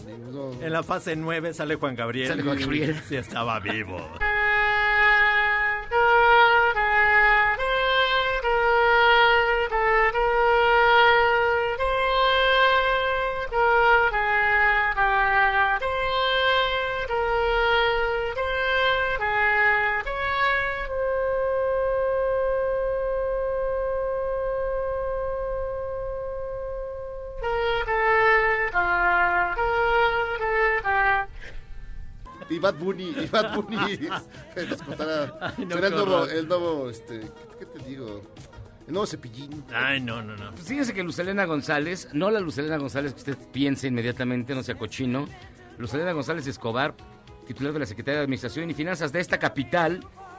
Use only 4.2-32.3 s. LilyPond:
\new Staff \with { instrumentName = "oboe" } { \time 4/4 \tempo 4 = 71 gis'2 ais'4 gis'4 | c''4 ais'4. a'8 ais'4~ | ais'4 c''2 ais'8. gis'16~ | gis'8. g'4 c''4. ais'8.~ |
ais'8. c''4 gis'4 cis''4 c''16~ | c''1~ | c''2.~ c''8 ais'8 | a'4 f'4 ais'4 a'8 g'8 | }